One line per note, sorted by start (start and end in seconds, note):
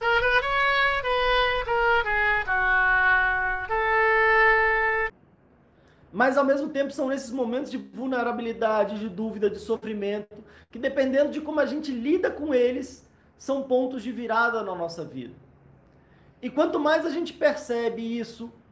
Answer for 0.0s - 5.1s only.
0.01 0.21 A#4
0.21 0.41 B4
0.41 1.03 C#5
1.03 1.64 B4
1.66 2.04 A#4
2.04 2.45 G#4
2.46 3.69 F#4
3.69 5.10 A4